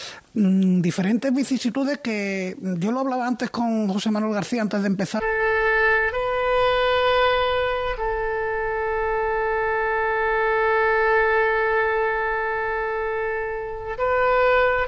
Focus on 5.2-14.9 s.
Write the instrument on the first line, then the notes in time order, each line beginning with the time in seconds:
oboe
5.20 A4
6.12 B4
7.97 A4
13.98 B4